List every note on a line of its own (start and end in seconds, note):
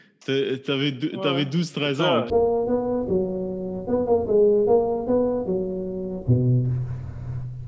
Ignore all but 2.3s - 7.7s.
2.30 2.67 A#3
2.67 3.07 B3
3.08 3.87 F#3
3.87 4.06 B3
4.06 4.26 A#3
4.27 4.66 G#3
4.66 5.06 A#3
5.07 5.45 B3
5.45 6.25 F#3
6.27 6.67 B2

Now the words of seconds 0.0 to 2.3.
T'avais 12, 13 ans, ok.